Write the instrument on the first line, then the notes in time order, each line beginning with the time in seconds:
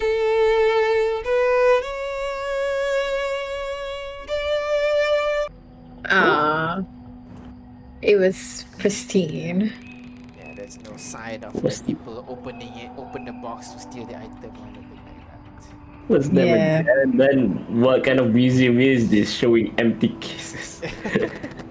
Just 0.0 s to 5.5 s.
violin
0.00 A4
1.24 B4
1.82 C#5
4.27 D5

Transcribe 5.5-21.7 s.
Ah. It was pristine. Yeah, there's no sign of people opening it, open the box to steal the item Was never Yeah. there. And then what kind of museum is this showing empty cases?